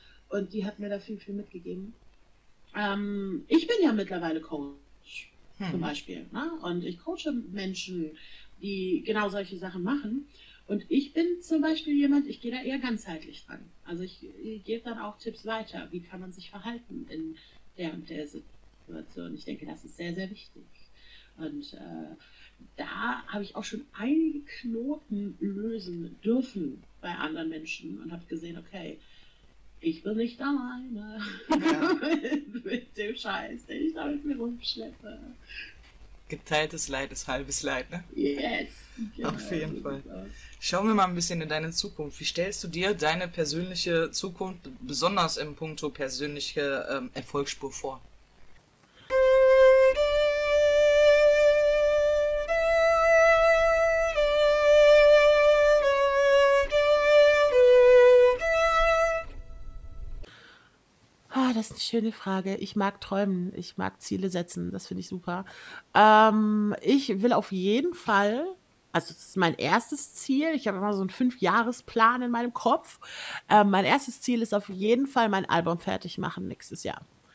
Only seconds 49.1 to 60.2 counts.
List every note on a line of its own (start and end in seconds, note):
49.10 49.95 C5
49.95 52.47 D5
52.47 54.15 E5
54.15 55.82 D5
55.82 56.66 C#5
56.70 57.51 D5
57.51 58.36 B4
58.40 59.24 E5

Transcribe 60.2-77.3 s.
Ah, das ist eine schöne Frage. Ich mag träumen, ich mag Ziele setzen, das finde ich super. Ähm, ich will auf jeden Fall, also das ist mein erstes Ziel, ich habe immer so einen Fünfjahresplan in meinem Kopf. Ähm, mein erstes Ziel ist auf jeden Fall mein Album fertig machen nächstes Jahr.